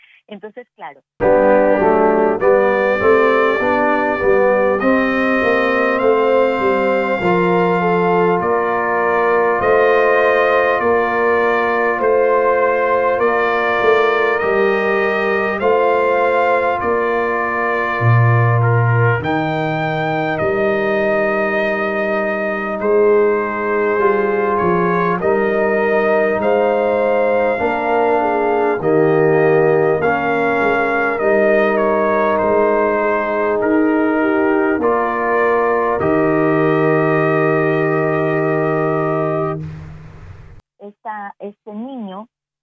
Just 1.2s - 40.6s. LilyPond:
<<
  \new Staff \with { instrumentName = "trumpet" } { \time 4/4 \tempo 4 = 50 g'4 d''2 dis''4 | f''2 d''4 dis''4 | d''4 c''4 d''4 dis''4 | f''4 d''4. ais'8 g''4 |
dis''2 c''4. cis''8 | dis''4 f''2 dis''4 | f''4 dis''8 cis''8 c''4 ais'4 | d''4 dis''2. | }
  \new Staff \with { instrumentName = "horn" } { \time 4/4 d'4 g'2. | c''4 ais'8 a'8 ais'4 c''4 | ais'4 c''4 ais'2 | c''4 ais'2.~ |
ais'2 gis'2 | ais'4 c''4 ais'8 gis'8 g'4 | ais'2~ ais'8 gis'4 g'8 | ais'1 | }
  \new Staff \with { instrumentName = "trombone" } { \time 4/4 b8 a8 b8 c'8 d'8 b8 c'4~ | c'4 f'2.~ | f'2. g'4 | f'2. dis'4~ |
dis'2. f'4 | dis'2 d'4 ais4 | cis'4 dis'2. | f'4 g'2. | }
  \new Staff \with { instrumentName = "tuba" } { \time 4/4 g8 fis8 g8 a8 b8 g8 c'8 ais8 | a8 g8 f4 ais4 a4 | ais4 a4 ais8 a8 g4 | a4 ais4 ais,4 dis4 |
g2 gis4 g8 f8 | g4 gis4 ais4 dis4 | ais8 gis8 g4 gis4 dis'4 | ais4 dis2. | }
>>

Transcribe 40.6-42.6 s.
este niño